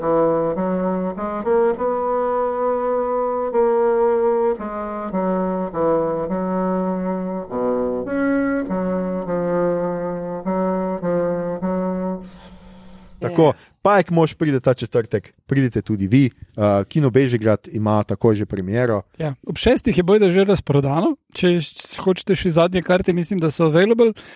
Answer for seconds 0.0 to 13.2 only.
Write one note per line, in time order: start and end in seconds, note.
0.00 0.55 E3
0.55 1.14 F#3
1.16 1.44 G#3
1.44 1.73 A#3
1.77 3.52 B3
3.52 4.55 A#3
4.58 5.11 G#3
5.11 5.70 F#3
5.72 6.28 E3
6.28 7.45 F#3
7.48 8.05 B2
8.05 8.64 C#4
8.68 9.25 F#3
9.25 10.43 F3
10.44 11.01 F#3
11.01 11.59 F3
11.60 12.19 F#3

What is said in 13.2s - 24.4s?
Tako, pa jak mož pride ta četrtek, pridite tudi vi. Uh, Kino Bežigrad ima takoj že premiero. Ja. Ob šestih je bojda že razprodano. Če hočete še zadnje karte, mislim, da so available.